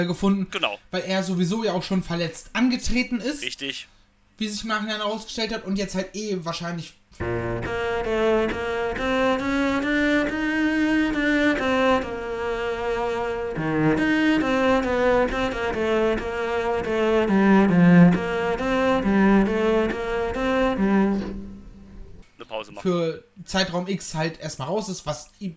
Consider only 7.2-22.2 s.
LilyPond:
\new Staff \with { instrumentName = "cello" } { \time 4/4 \tempo 4 = 137 ais,4 ais4 a4 ais4 | c'4 cis'4 d'4 dis'4~ | dis'4 d'4 c'4 ais4~ | ais2~ ais8 dis4 dis'8~ |
dis'8 c'4 b4 c'8 ais8 a8~ | a8 ais4. a4 g4 | f4 ais4 c'4 g4 | a4 ais4 c'4 g4 | }